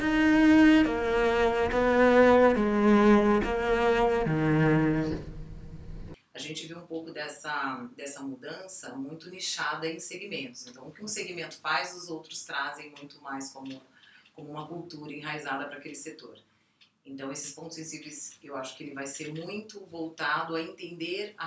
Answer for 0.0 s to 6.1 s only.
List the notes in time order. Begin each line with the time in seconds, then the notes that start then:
0.00 D#4
0.85 A#3
1.71 B3
2.55 G#3
3.43 A#3
4.25 D#3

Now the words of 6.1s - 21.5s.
A gente vê um pouco dessa, dessa mudança muito nichada em segmentos. Então, o que um segmento faz, os outros trazem muito mais como, como uma cultura enraizada para aquele setor. Então, esses pontos sensíveis, eu acho que ele vai ser muito voltado a entender a